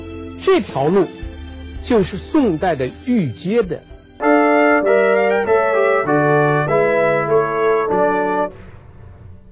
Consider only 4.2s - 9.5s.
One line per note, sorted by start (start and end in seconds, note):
4.20 4.81 D4
4.20 4.82 A4
4.20 5.42 D5
4.20 4.83 F5
4.81 5.42 G3
4.81 5.46 A#4
4.81 5.15 E5
5.15 5.30 F5
5.30 5.45 G5
5.43 6.04 A3
5.43 5.74 A4
5.43 6.04 C#5
5.43 6.07 E5
5.74 6.04 G4
6.04 6.65 D3
6.04 6.67 F#4
6.04 6.65 A4
6.04 6.67 D5
6.65 7.27 G#3
6.65 7.88 E4
6.65 7.26 B4
6.65 7.29 E5
7.27 7.88 A3
7.27 8.50 A4
7.27 7.90 C#5
7.88 8.51 F#3
7.88 8.49 D4
7.88 8.52 D5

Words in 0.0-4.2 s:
这条路就是宋代的御街的